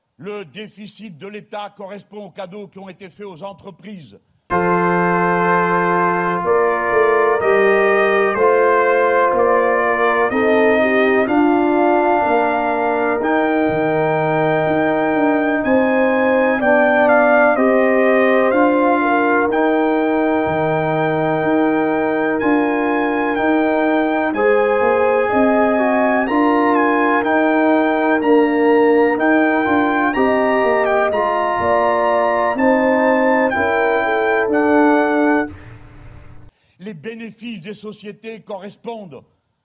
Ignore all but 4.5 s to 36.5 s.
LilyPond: <<
  \new Staff \with { instrumentName = "trumpet" } { \time 4/4 \tempo 4 = 62 c''2 d''4 dis''4 | c''4 d''4 dis''4 f''4~ | f''4 g''2~ g''8 gis''8~ | gis''8 g''8 f''8 dis''4 f''4 g''8~ |
g''2~ g''8 gis''4 g''8~ | g''8 gis''2 ais''8 gis''8 g''8~ | g''8 ais''4 g''4 ais''8. g''16 ais''8~ | ais''4 a''4 g''4 fis''4 | }
  \new Staff \with { instrumentName = "horn" } { \time 4/4 a'2 ais'2 | c''4. ais'8 a'8 g'8 f'4 | ais'2.~ ais'8 c''8~ | c''8 d''4 c''4. ais'4~ |
ais'1~ | ais'8 c''4 dis''4 ais'4.~ | ais'2~ ais'8 dis''4. | d''4 c''4 ais'8 a'4. | }
  \new Staff \with { instrumentName = "trombone" } { \time 4/4 f'2. g'4 | f'2 dis'4 d'4~ | d'4 dis'2.~ | dis'8 d'4 g'4 f'4 dis'8~ |
dis'2~ dis'8 f'4 dis'8~ | dis'8 gis'4. fis'8 f'4 dis'8~ | dis'8 ais4 dis'8 f'8 g'4 f'8~ | f'4 dis'4 e'4 d'4 | }
  \new Staff \with { instrumentName = "tuba" } { \time 4/4 f2 ais8 a8 g4 | a4 ais4 c'4 d'4 | ais4 dis'8 dis4 dis'8 d'8 c'8~ | c'8 b4 c'4 d'4 dis'8~ |
dis'8 dis4 dis'4 d'4 dis'8~ | dis'8 gis8 ais8 c'4 d'4 dis'8~ | dis'8 d'4 dis'8 d'8 c'8 ais8 gis8 | ais4 c'4 cis'4 d'4 | }
>>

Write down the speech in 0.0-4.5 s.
Le déficit de l'État correspond aux cadeaux qui ont été faits aux entreprises.